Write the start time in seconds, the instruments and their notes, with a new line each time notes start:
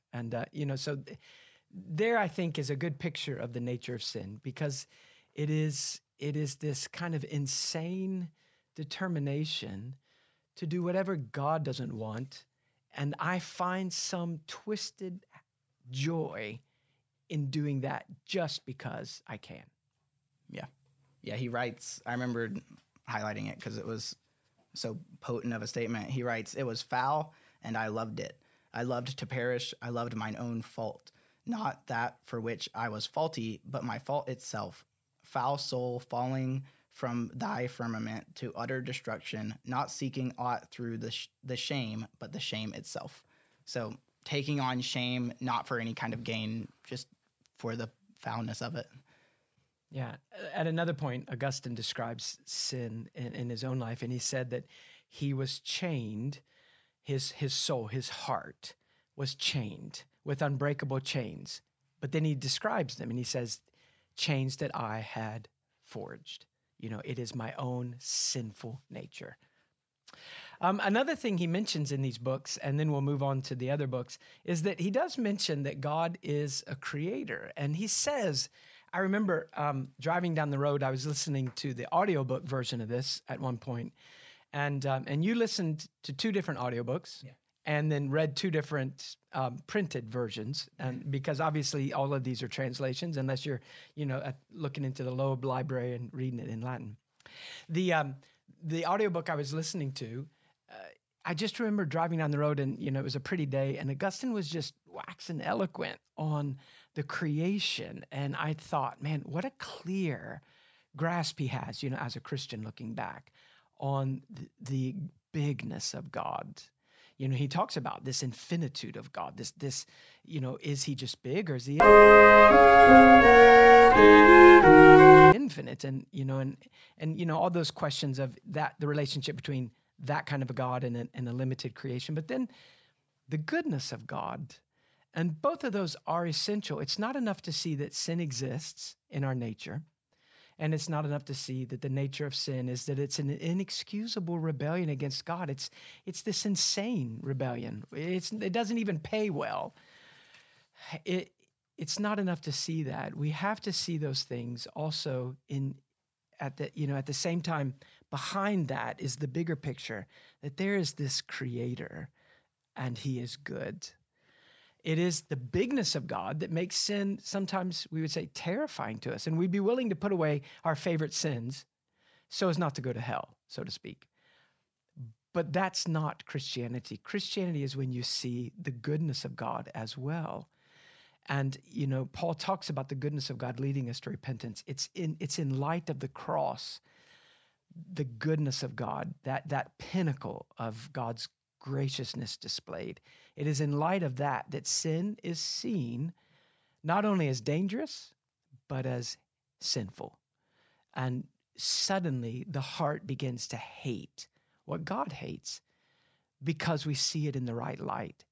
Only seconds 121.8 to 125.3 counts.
121.80 tuba G#3, viola G#4, trumpet C5, flute D#5
122.49 tuba C#4, trumpet C#5, flute F5
122.87 tuba C4
123.21 tuba A#3, viola A#4, flute F#5
123.91 tuba G#3, viola D#4, trumpet C5, flute G#5
124.26 viola F4
124.61 tuba D#3, viola F#4, trumpet A#4, flute F#5
124.98 trumpet C5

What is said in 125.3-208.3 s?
infinite? And you know, and and you know, all those questions of that, the relationship between that kind of a God and a, and a limited creation. But then the goodness of God and both of those are essential. It's not enough to see that sin exists in our nature. And it's not enough to see that the nature of sin is that it's an inexcusable rebellion against God. It's, it's this insane rebellion. It's, it doesn't even pay well. It, it's not enough to see that. We have to see those things also in at the you know at the same time behind that is the bigger picture that there is this creator and he is good it is the bigness of God that makes sin sometimes, we would say, terrifying to us. And we'd be willing to put away our favorite sins so as not to go to hell, so to speak. But that's not Christianity. Christianity is when you see the goodness of God as well. And you know, Paul talks about the goodness of God leading us to repentance. It's in it's in light of the cross, the goodness of God, that that pinnacle of God's graciousness displayed. It is in light of that that sin is seen not only as dangerous, but as sinful. And suddenly the heart begins to hate what God hates because we see it in the right light.